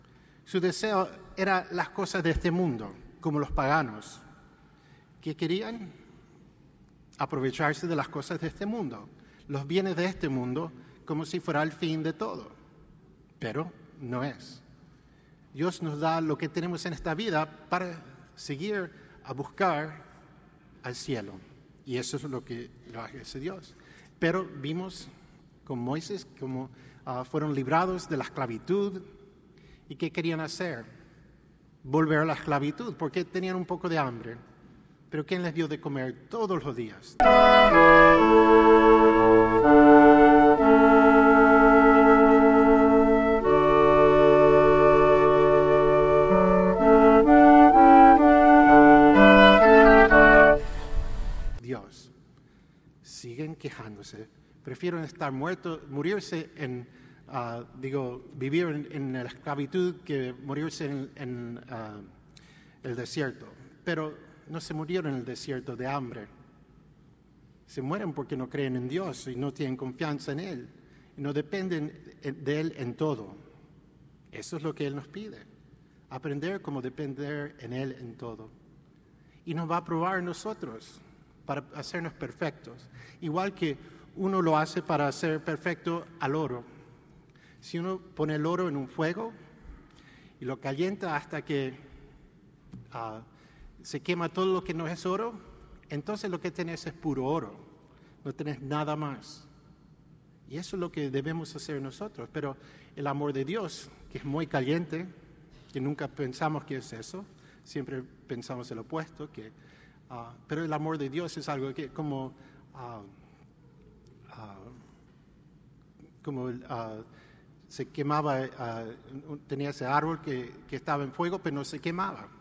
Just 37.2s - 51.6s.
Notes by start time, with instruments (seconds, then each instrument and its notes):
37.20 bassoon G#3, clarinet B3, oboe B4, flute E5
37.69 bassoon E3, clarinet E4, oboe G#4, flute D5
38.16 bassoon A3, oboe A4, flute C#5
39.14 bassoon A2
39.61 bassoon D3, clarinet D4, flute F#5
40.55 bassoon A3, clarinet C#4, flute E5
43.40 bassoon D3, clarinet F#4, flute D5
46.28 bassoon F#3
46.74 bassoon A3, clarinet C#4, flute E5
47.23 bassoon D4, clarinet D4, flute F#5
47.71 bassoon C#4, clarinet E4, flute G5
48.16 bassoon D4, clarinet D4, flute F#5
48.66 bassoon D3
49.13 bassoon G3, oboe B4, flute E5
49.59 bassoon A3, clarinet C#4, oboe A4
49.84 oboe G4
50.06 bassoon D3, clarinet A3, oboe F#4, flute D5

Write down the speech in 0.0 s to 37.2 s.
Su deseo era las cosas de este mundo, como los paganos, que querían aprovecharse de las cosas de este mundo, los bienes de este mundo, como si fuera el fin de todo. Pero no es. Dios nos da lo que tenemos en esta vida para seguir a buscar al cielo. Y eso es lo que lo hace Dios. Pero vimos con Moisés como ah, fueron librados de la esclavitud y qué querían hacer. Volver a la esclavitud porque tenían un poco de hambre. Pero ¿quién les dio de comer todos los días?